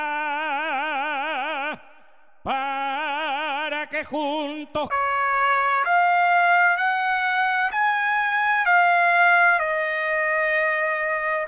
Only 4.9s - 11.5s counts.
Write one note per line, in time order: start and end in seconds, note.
4.90 5.84 C#5
5.84 6.77 F5
6.77 7.70 F#5
7.71 8.65 G#5
8.65 9.59 F5
9.59 11.46 D#5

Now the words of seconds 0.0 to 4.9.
para que juntos